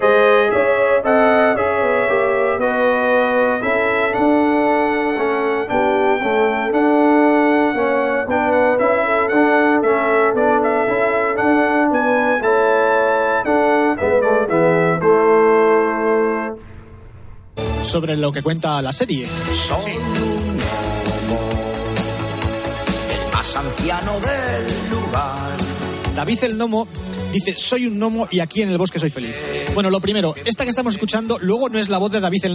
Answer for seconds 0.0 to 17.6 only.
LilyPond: <<
  \new Staff \with { instrumentName = "trumpet" } { \time 4/4 \tempo 4 = 116 dis''4 e''4 fis''4 e''4~ | e''4 dis''2 e''4 | fis''2. g''4~ | g''4 fis''2. |
g''8 fis''8 e''4 fis''4 e''4 | d''8 e''4. fis''4 gis''4 | a''2 fis''4 e''8 d''8 | e''4 c''2. | }
  \new Staff \with { instrumentName = "horn" } { \time 4/4 c''4 cis''4 dis''4 cis''4~ | cis''4 b'2 a'4~ | a'2. g'4 | a'2. cis''4 |
b'4. a'2~ a'8~ | a'2. b'4 | cis''2 a'4 b'4 | gis'4 e'2. | }
  \new Staff \with { instrumentName = "trombone" } { \time 4/4 gis'2 a'4 gis'4 | g'4 fis'2 e'4 | d'2 cis'4 d'4 | a4 d'2 cis'4 |
d'4 e'4 d'4 cis'4 | d'4 e'4 d'2 | e'2 d'4 b8 a8 | b4 a2. | }
  \new Staff \with { instrumentName = "tuba" } { \time 4/4 gis4 cis'4 c'4 cis'8 b8 | ais4 b2 cis'4 | d'2 a4 b4 | cis'4 d'2 ais4 |
b4 cis'4 d'4 a4 | b4 cis'4 d'4 b4 | a2 d'4 gis4 | e4 a2. | }
>>